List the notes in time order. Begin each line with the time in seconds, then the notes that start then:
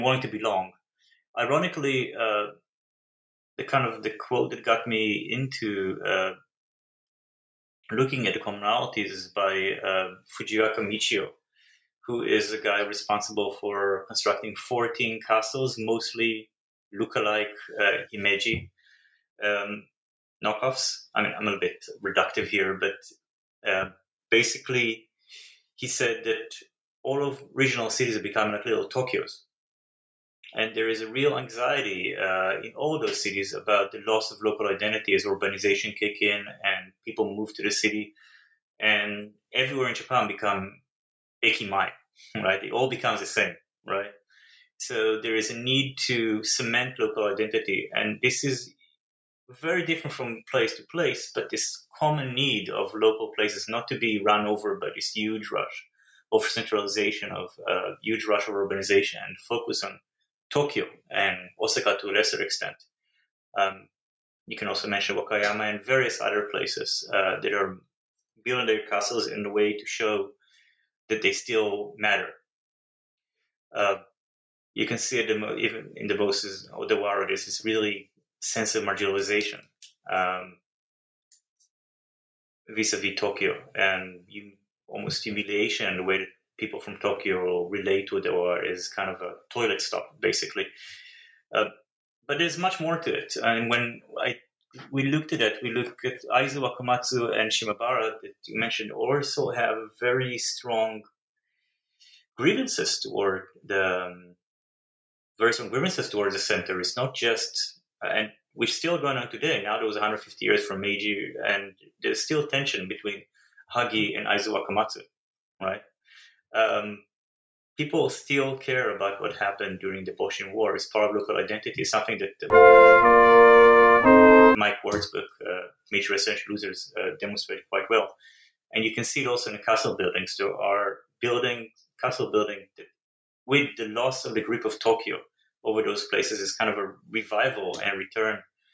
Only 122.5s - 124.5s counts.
122.50 A3 F4 C5 F5
123.00 A#3 A#4 D5
124.02 C4 D#4 A4 C5